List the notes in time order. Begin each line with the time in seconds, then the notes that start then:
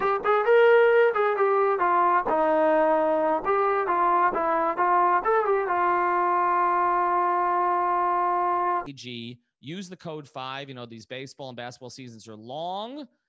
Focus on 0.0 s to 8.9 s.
0.00 G4
0.24 G#4
0.45 A#4
1.14 G#4
1.37 G4
1.79 F4
2.29 D#4
3.45 G4
3.87 F4
4.33 E4
4.77 F4
5.24 A4
5.45 G4
5.67 F4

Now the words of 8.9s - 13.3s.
Use the code five. You know these baseball and basketball seasons are long.